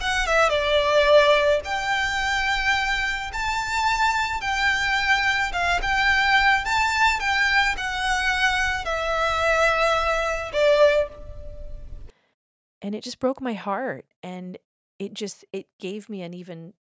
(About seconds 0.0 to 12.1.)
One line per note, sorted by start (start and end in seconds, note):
0.00 0.26 F#5
0.26 0.49 E5
0.49 1.60 D5
1.64 3.31 G5
3.33 4.41 A5
4.41 5.52 G5
5.52 5.80 F5
5.82 6.65 G5
6.65 7.19 A5
7.19 7.75 G5
7.77 8.85 F#5
8.85 10.51 E5
10.52 11.08 D5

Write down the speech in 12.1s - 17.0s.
And it just broke my heart. And it just, it gave me an even